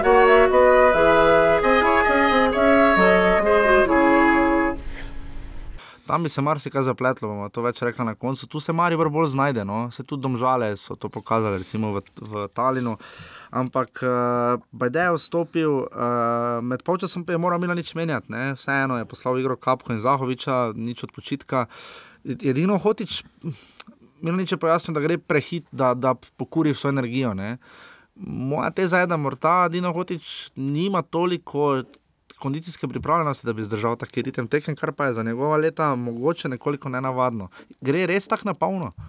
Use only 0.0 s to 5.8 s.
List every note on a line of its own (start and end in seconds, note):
0.00 0.48 A#3
0.00 0.90 F#4
0.00 0.47 C#5
0.00 0.25 F#5
0.26 0.49 E5
0.50 0.93 B3
0.50 1.62 B4
0.50 0.92 D#5
0.92 1.61 E3
0.92 2.96 G#4
0.92 1.60 E5
1.61 1.81 C4
1.61 1.84 D#5
1.61 2.52 G#5
1.81 2.03 E4
1.81 2.03 C#5
2.03 2.30 C#4
2.03 2.49 D#5
2.30 2.52 C4
2.51 2.96 C#4
2.51 3.42 C#5
2.51 2.96 E5
2.96 3.37 F#3
2.96 3.41 A4
2.96 3.86 D#5
3.37 3.82 G#3
3.37 3.64 G#4
3.45 3.88 C5
3.64 3.84 F#4
3.84 4.77 C#3
3.84 4.75 E4
3.84 4.79 G#4
3.84 4.76 C#5